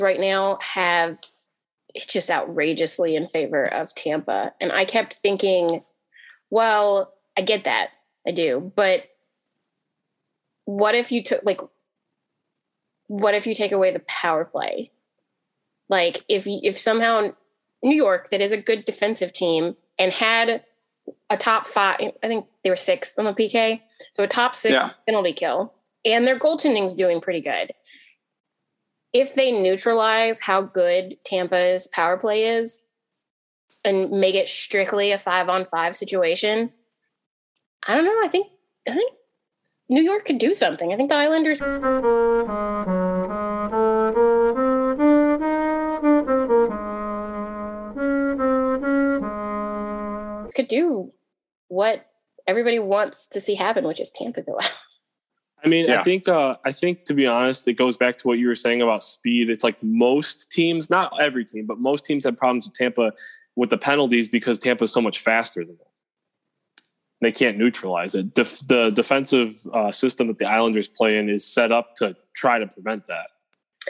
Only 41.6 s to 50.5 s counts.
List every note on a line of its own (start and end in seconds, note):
41.60 41.79 C#4
41.82 42.01 C4
42.01 42.44 A#3
42.46 42.85 G#3
42.85 43.27 F#3
43.27 43.69 G#3
43.70 44.12 A3
44.13 44.53 A#3
44.53 44.96 C4
44.97 45.39 D4
45.39 46.01 D#4
46.01 46.22 D4
46.26 46.47 C4
46.47 46.68 A#3
46.68 47.94 G#3
47.94 48.36 C#4
48.37 48.79 C4
48.80 49.20 C#4
49.20 50.47 G#3